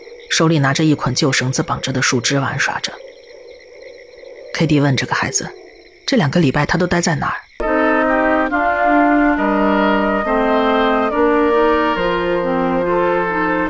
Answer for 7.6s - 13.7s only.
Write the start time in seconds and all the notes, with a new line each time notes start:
7.60 C4 D#4 A4 D#5
8.08 G4
8.49 D4 F4 F5
9.37 G3 A#4 D#5
10.24 A3 C4 C5
11.10 A#3 D4 A#4 D5
11.51 D#4
11.95 F3 F4 C5
12.42 C4
12.82 F4 A4
13.29 D#4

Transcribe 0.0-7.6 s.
手里拿着一捆旧绳子绑着的树枝玩耍着。K D 问这个孩子：“这两个礼拜他都待在哪儿？